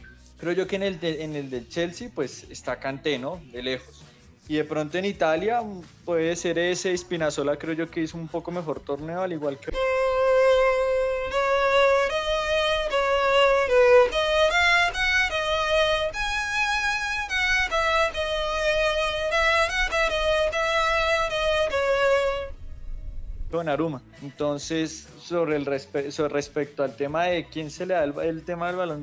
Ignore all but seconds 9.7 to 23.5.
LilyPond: \new Staff \with { instrumentName = "violin" } { \time 4/4 \tempo 4 = 150 c''1 | cis''2 dis''2 | cis''2 b'4 dis''4 | f''4 fis''4 dis''2 |
gis''2. fis''4 | e''4 dis''2. | e''4 fis''8 e''8 dis''4 e''4~ | e''4 dis''4 cis''2 | }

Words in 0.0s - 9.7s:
Creo yo que en el, en el del Chelsea pues está Kanté, ¿no? De lejos. Y de pronto en Italia puede ser ese Spinazzola, creo yo que hizo un poco mejor torneo, al igual que